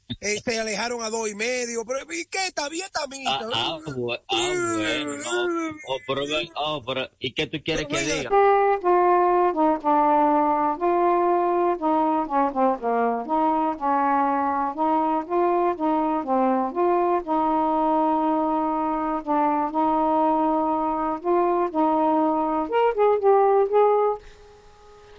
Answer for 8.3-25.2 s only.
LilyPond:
\new Staff \with { instrumentName = "saxophone" } { \time 4/4 \tempo 4 = 121 g'4 f'4. dis'8 d'4~ | d'4 f'2 dis'4 | cis'8 c'8 ais4 dis'4 cis'4~ | cis'4 dis'4 f'4 dis'4 |
c'4 f'4 dis'2~ | dis'2 d'4 dis'4~ | dis'2 f'4 dis'4~ | dis'4 ais'8 gis'8 g'4 gis'4 | }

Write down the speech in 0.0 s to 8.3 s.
eh, se alejaron a dos y medio, pero ¿y qué? Está bien, está bien. Ah, ah, ah, bueno, no. Oh, pero, oh, pero, ¿y qué tú quieres Pero que diga?